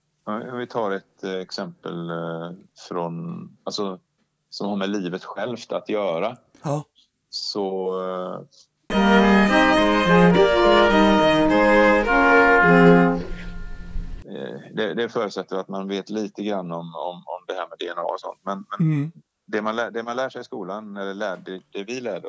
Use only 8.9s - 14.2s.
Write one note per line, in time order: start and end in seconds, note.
8.90 9.48 G3
8.90 9.48 A#3
8.90 9.21 A#4
8.90 10.33 D#5
9.21 9.49 G#4
9.48 9.76 C4
9.48 10.05 D#4
9.48 9.76 G4
9.76 10.06 G#3
9.76 10.30 C5
10.06 10.34 F3
10.06 10.33 G#4
10.30 10.47 G4
10.30 11.44 A#4
10.30 10.90 D5
10.37 10.63 A#3
10.49 10.89 F4
10.63 10.89 G#3
10.89 11.18 G3
10.89 12.03 D#4
10.89 11.47 D#5
11.21 11.50 D#3
11.48 12.06 G#3
11.48 12.05 G#4
11.48 12.03 C5
12.03 12.62 A#3
12.03 12.64 C#4
12.03 13.20 F4
12.03 12.60 A#4
12.61 13.19 F3
12.61 13.22 C4
12.61 13.18 G#4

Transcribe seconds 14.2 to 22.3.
det, det förutsätter att man vet lite grann om, om, om det här med DNA och sånt. Men, men mm. det, man lär, det man lär sig i skolan, eller lär, det, det vi lärde